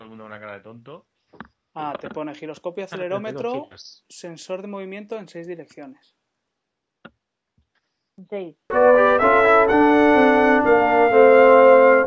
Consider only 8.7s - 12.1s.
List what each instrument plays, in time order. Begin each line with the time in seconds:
8.70 tuba B3, trombone F#4, horn B4, trumpet D5
8.96 trombone G4
9.18 tuba C#4, trombone F4, horn A4, trumpet E5
9.43 trombone E4
9.68 tuba D4, trombone D4, trumpet F#5
10.14 tuba C4
10.65 tuba A#3, horn A#4, trumpet F5
11.09 tuba A3, trombone C4, horn C5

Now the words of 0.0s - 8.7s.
el mundo con una cara de tonto. Ah, te pone giroscopio, 32 acelerómetro, sensor de movimiento en seis direcciones. Seis.